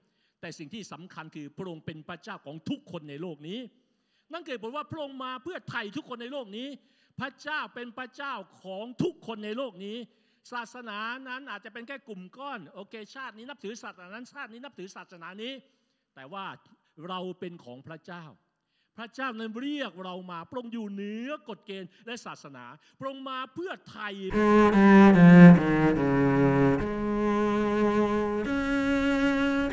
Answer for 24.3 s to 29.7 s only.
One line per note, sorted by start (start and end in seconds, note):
24.33 24.73 G#3
24.73 25.14 G3
25.14 25.56 F3
25.57 25.96 D#3
25.96 26.79 C#3
26.79 28.45 G#3
28.45 29.70 C#4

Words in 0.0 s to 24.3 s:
แต่สิ่งที่สำคัญคือพระองค์เป็นพระเจ้าของทุกคนในโลกนี้นั่นเกิดผลว่าพระองค์มาเพื่อไถ่ทุกคนในโลกนี้พระเจ้าเป็นพระเจ้าของทุกคนในโลกนี้ศาสนานั้นอาจจะเป็นแค่กลุ่มก้อนโอเคชาตินี้นับถือศาสนานั้นชาตินี้นับถือศาสนานี้แต่ว่าเราเป็นของพระเจ้าพระเจ้านั้นเรียกเรามาปรงอยู่เหนือกฎเกณฑ์และศาสนาปรงมาเพื่อไทย